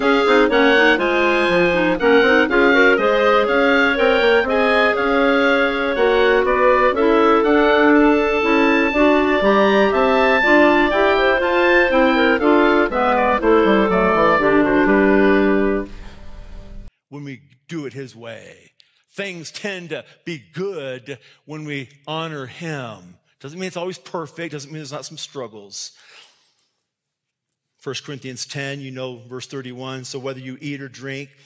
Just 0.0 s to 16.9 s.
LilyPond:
<<
  \new Staff \with { instrumentName = "oboe" } { \time 4/4 \tempo 4 = 121 f''4 fis''4 gis''2 | fis''4 f''4 dis''4 f''4 | g''4 gis''4 f''2 | fis''4 d''4 e''4 fis''4 |
a''2. ais''4 | a''2 g''4 a''4 | g''4 f''4 e''8 d''8 c''4 | d''4. c''8 b'2 | }
  \new Staff \with { instrumentName = "clarinet" } { \time 4/4 gis'4 cis''4 c''2 | ais'4 gis'8 ais'8 c''4 cis''4~ | cis''4 dis''4 cis''2~ | cis''4 b'4 a'2~ |
a'2 d''2 | e''4 d''4. c''4.~ | c''8 ais'8 a'4 b'4 a'4~ | a'4 g'8 fis'8 g'2 | }
  \new Staff \with { instrumentName = "clarinet" } { \time 4/4 cis'8 dis'8 cis'8 dis'8 f'4. dis'8 | cis'8 dis'8 f'8 fis'8 gis'2 | ais'4 gis'2. | fis'2 e'4 d'4~ |
d'4 e'4 fis'4 g'4~ | g'4 f'4 g'4 f'4 | e'4 f'4 b4 e'4 | a4 d'2. | }
  \new Staff \with { instrumentName = "bassoon" } { \time 4/4 cis'8 c'8 ais4 gis4 f4 | ais8 c'8 cis'4 gis4 cis'4 | c'8 ais8 c'4 cis'2 | ais4 b4 cis'4 d'4~ |
d'4 cis'4 d'4 g4 | c'4 d'4 e'4 f'4 | c'4 d'4 gis4 a8 g8 | fis8 e8 d4 g2 | }
>>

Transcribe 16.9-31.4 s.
when we do it His way. Things tend to be good when we honor Him. Doesn't mean it's always perfect. Doesn't mean there's not some struggles. 1 Corinthians 10, you know, verse 31. So whether you eat or drink,